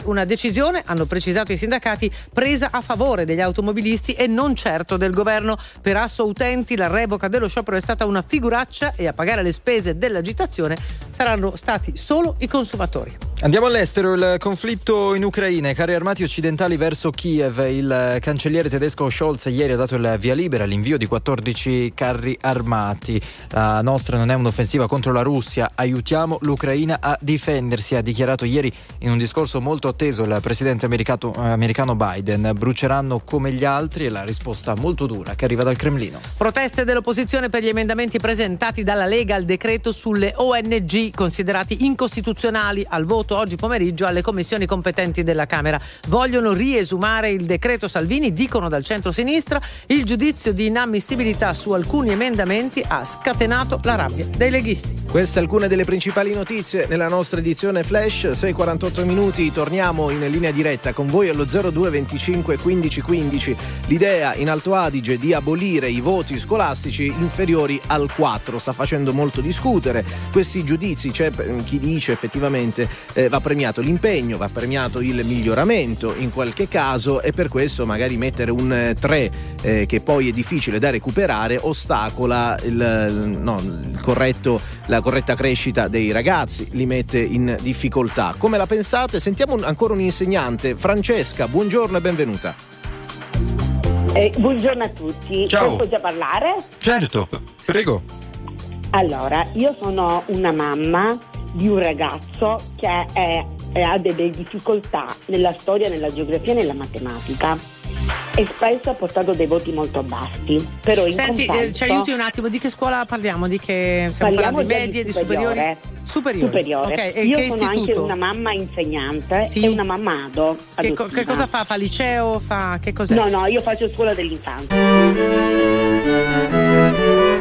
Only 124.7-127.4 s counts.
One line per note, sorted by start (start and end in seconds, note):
124.70 125.13 G3
124.70 124.91 G4
124.70 125.15 A#4
124.70 125.12 D5
124.95 125.15 F4
125.13 125.58 A3
125.13 126.03 E4
125.13 126.50 A4
125.13 126.04 C#5
125.61 126.03 A2
126.03 126.48 D3
126.03 126.25 D4
126.03 126.49 F#5
126.28 126.50 C#4
126.50 126.95 E3
126.50 126.95 B3
126.50 126.95 G#4
126.50 126.91 E5
126.91 127.18 F#3
126.91 127.40 F#4
126.91 127.17 A4
126.91 127.36 D5
127.17 127.41 G#3
127.17 127.39 B4